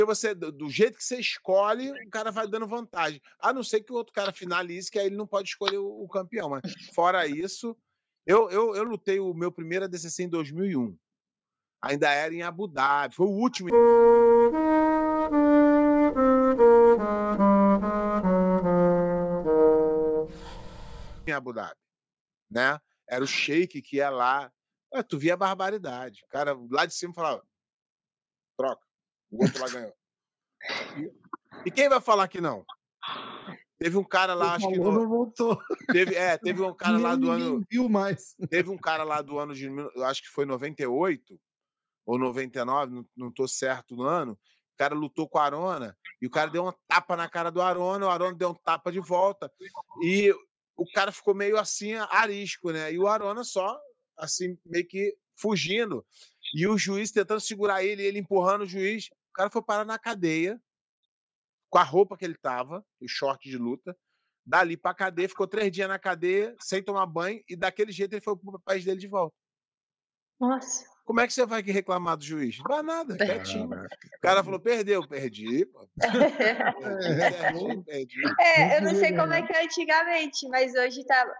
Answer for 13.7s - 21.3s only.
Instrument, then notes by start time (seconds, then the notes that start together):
bassoon
13.70 A#3
14.50 D#4
15.30 D4
16.14 C4
16.57 A#3
16.96 G#3
17.37 G3
17.80 G#3
18.22 F#3
18.61 F3
19.43 D#3